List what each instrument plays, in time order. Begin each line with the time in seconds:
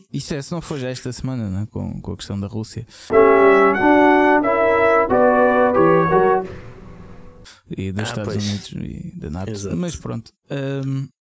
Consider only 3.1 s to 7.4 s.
3.10 tuba A3, trombone C#4, horn G4, trumpet E5
3.41 tuba G3
3.73 trombone D4, horn F#4, trumpet F#5
3.79 tuba D4
4.41 tuba C#4, trombone E4, horn A#4, trumpet E5
5.09 tuba B3, trombone F#4, horn B4, trumpet D5
5.73 tuba E3, trombone G4, trumpet C#5
6.08 tuba F#3, trombone F#4, horn A#4